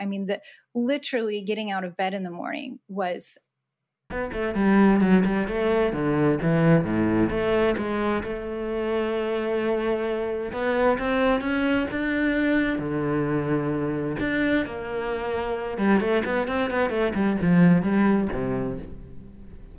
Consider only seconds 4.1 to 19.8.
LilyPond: \new Staff \with { instrumentName = "cello" } { \time 4/4 \tempo 4 = 131 b8 a8 g4 fis8 g8 a4 | d4 e4 a,4 a4 | gis4 a2.~ | a2 b4 c'4 |
cis'4 d'2 d4~ | d2 d'4 ais4~ | ais4. g8 a8 b8 c'8 b8 | a8 g8 f4 g4 c4 | }